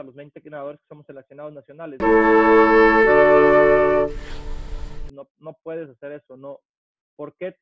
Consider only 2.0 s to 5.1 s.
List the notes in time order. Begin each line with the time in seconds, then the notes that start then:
2.00 A3 E4 A4 C#5
3.03 D3 F#4 D5